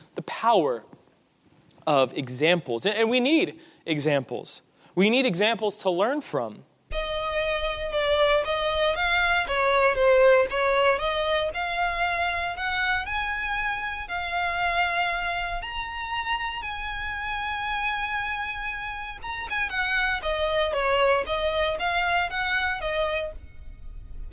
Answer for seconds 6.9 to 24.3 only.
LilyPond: \new Staff \with { instrumentName = "violin" } { \time 4/4 \tempo 4 = 117 dis''2 d''4 dis''4 | f''4 cis''4 c''4 cis''4 | dis''4 f''2 fis''4 | gis''2 f''2~ |
f''4 ais''2 gis''4~ | gis''1 | ais''8 gis''8 fis''4 dis''4 cis''4 | dis''4 f''4 fis''4 dis''4 | }